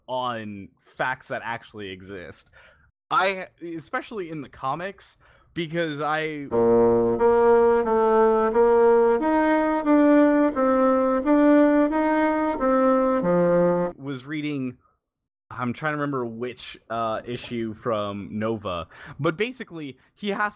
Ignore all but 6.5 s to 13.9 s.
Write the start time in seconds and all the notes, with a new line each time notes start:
6.51 A#2
7.18 A#3
7.84 A3
8.52 A#3
9.19 D#4
9.84 D4
10.54 C4
11.24 D4
11.90 D#4
12.59 C4
13.22 F3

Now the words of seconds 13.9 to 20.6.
was reading. I'm trying to remember which uh, issue from Nova, but basically he has